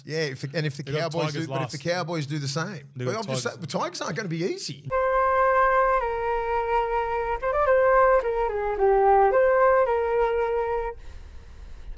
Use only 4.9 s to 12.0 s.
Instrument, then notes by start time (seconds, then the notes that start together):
flute
4.90 C5
6.00 A#4
7.41 C5
7.52 D5
7.66 C5
8.22 A#4
8.49 G#4
8.77 G4
9.31 C5
9.85 A#4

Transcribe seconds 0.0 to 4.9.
Yeah, if, and if the got Cowboys do, but if the. Cowboys do the same, They but I'm just Tigers. saying, the Tigers aren't going to be easy.